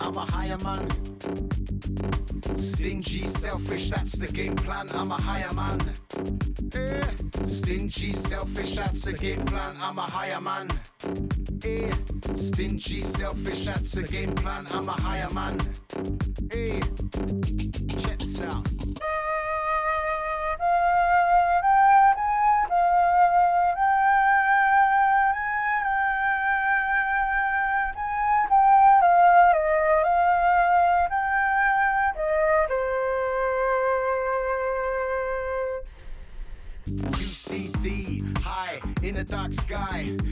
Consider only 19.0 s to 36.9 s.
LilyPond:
\new Staff \with { instrumentName = "flute" } { \time 4/4 \tempo 4 = 114 dis''2. f''4~ | f''4 g''4 gis''4 f''4~ | f''4 g''2. | gis''4 g''2.~ |
g''4 gis''4 g''4 f''4 | dis''4 f''2 g''4~ | g''4 dis''4 c''2~ | c''1 | }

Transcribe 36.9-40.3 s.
You see the high in the dark sky.